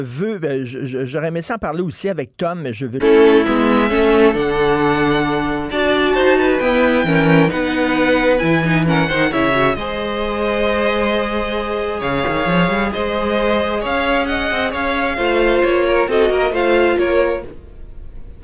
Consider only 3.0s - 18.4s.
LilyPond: <<
  \new Staff \with { instrumentName = "violin" } { \time 4/4 \tempo 4 = 133 a'4 e''2 fis''4~ | fis''2 a''2 | g''2 fis''2 | gis''4 fis''4 e''4 dis''4~ |
dis''1 | f''2 dis''2 | f''4 fis''4 f''2 | cis''4 dis''4 f''4 cis''4 | }
  \new Staff \with { instrumentName = "violin" } { \time 4/4 e'2 a'2~ | a'2 d''4 c''8 b'8~ | b'4 ais'4 b'2~ | b'4 ais'8 c''8 cis''4 c''4~ |
c''1 | cis''2 c''2 | cis''4 dis''4 cis''4 c''4~ | c''8 ais'8 a'8 ais'8 c''4 ais'4 | }
  \new Staff \with { instrumentName = "viola" } { \time 4/4 cis'4 b4 cis'4 d'4~ | d'2 fis'2 | b4 cis'4 dis'2 | e'8 dis'8 cis'8 dis'8 e'8 fis'8 gis'4~ |
gis'1~ | gis'1~ | gis'2. f'4~ | f'4 fis'4 f'2 | }
  \new Staff \with { instrumentName = "cello" } { \time 4/4 a4 gis4 a4 d4~ | d2 d'4 dis'4 | e'4 e4 b2 | e4. dis8 cis4 gis4~ |
gis1 | cis8 dis8 f8 g8 gis2 | cis'4. c'8 cis'4 a4 | ais4 c'8 ais8 a4 ais4 | }
>>